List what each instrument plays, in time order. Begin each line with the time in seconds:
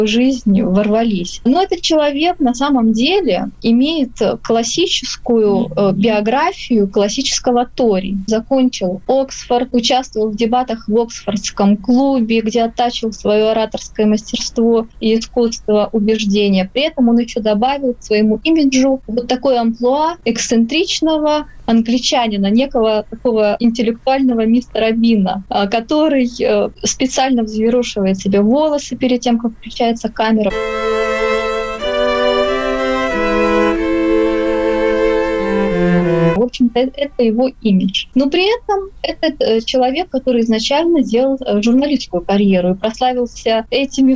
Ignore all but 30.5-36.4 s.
30.50 cello A3, viola A4, violin C5 E5
31.78 cello B3, viola G4, violin D5
32.45 cello C4, violin E5
32.78 violin C5
33.09 cello G#3, viola E4, violin B4
33.75 cello A3, violin A4 C5
35.38 cello G3
35.70 cello F3, viola F4
36.03 cello E3, violin B4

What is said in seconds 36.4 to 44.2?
В общем-то, это его имидж. Но при этом это э, человек, который изначально делал э, журналистскую карьеру и прославился этими